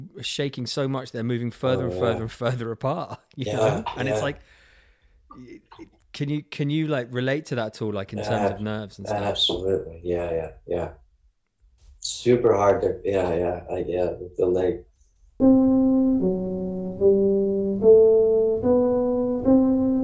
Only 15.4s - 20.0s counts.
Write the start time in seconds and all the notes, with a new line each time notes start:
15.40 C4
16.20 F#3
16.99 G3
17.81 A3
18.62 B3
19.44 C4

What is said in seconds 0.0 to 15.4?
shaking so much they're moving further Oh, and yeah. further and further apart. You Yeah, know? And it's like, can you can you like relate to that at all, like in terms of nerves and stuff? Absolutely. Yeah, yeah, yeah. Super hard to yeah, yeah, yeah, the leg.